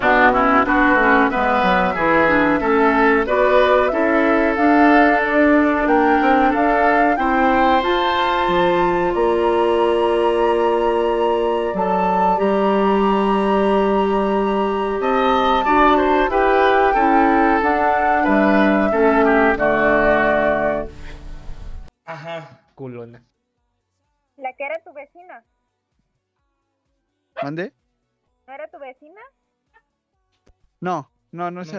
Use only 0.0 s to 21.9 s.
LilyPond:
<<
  \new Staff \with { instrumentName = "flute" } { \time 4/4 \tempo 4 = 92 fis'4 b'4 e''2~ | e''4 d''4 e''4 f''4 | d''4 g''4 f''4 g''4 | a''2 ais''2~ |
ais''2 a''4 ais''4~ | ais''2. a''4~ | a''4 g''2 fis''4 | e''2 d''2 | }
  \new Staff \with { instrumentName = "oboe" } { \time 4/4 d'8 e'8 fis'4 b'4 gis'4 | a'4 b'4 a'2~ | a'4 ais'4 a'4 c''4~ | c''2 d''2~ |
d''1~ | d''2. dis''4 | d''8 c''8 b'4 a'2 | b'4 a'8 g'8 fis'2 | }
  \new Staff \with { instrumentName = "clarinet" } { \time 4/4 b8 cis'8 d'8 cis'8 b4 e'8 d'8 | cis'4 fis'4 e'4 d'4~ | d'2. e'4 | f'1~ |
f'2 a'4 g'4~ | g'1 | fis'4 g'4 e'4 d'4~ | d'4 cis'4 a2 | }
  \new Staff \with { instrumentName = "bassoon" } { \time 4/4 b,4 b8 a8 gis8 fis8 e4 | a4 b4 cis'4 d'4~ | d'4 ais8 c'8 d'4 c'4 | f'4 f4 ais2~ |
ais2 fis4 g4~ | g2. c'4 | d'4 e'4 cis'4 d'4 | g4 a4 d2 | }
>>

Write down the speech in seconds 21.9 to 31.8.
Ajá. culona. La que era tu vecina. ¿Mande? ¿No era tu vecina? No, no, no, esa No.